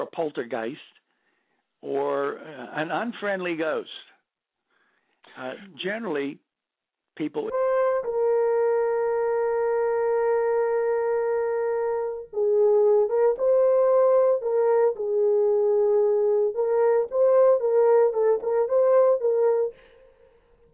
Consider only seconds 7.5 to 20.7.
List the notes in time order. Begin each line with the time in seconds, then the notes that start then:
7.50 C5
8.04 A#4
12.33 G#4
13.09 A#4
13.38 C5
14.41 A#4
14.96 G#4
16.54 A#4
17.11 C5
17.60 A#4
18.13 A4
18.42 A#4
18.68 C5
19.20 A#4